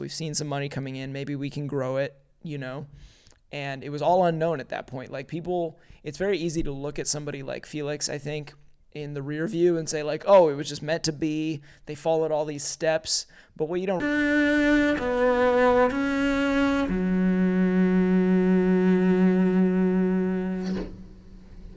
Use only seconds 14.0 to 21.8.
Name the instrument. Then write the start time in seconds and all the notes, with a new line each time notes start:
cello
14.00 D4
14.98 B3
15.90 C#4
16.88 F#3